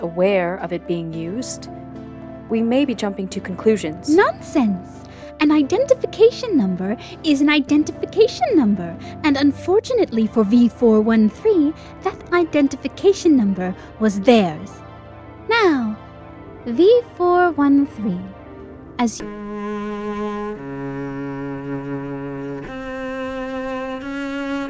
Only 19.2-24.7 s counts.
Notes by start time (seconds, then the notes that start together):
19.20 G#3
20.56 C#3
22.67 C4
24.02 C#4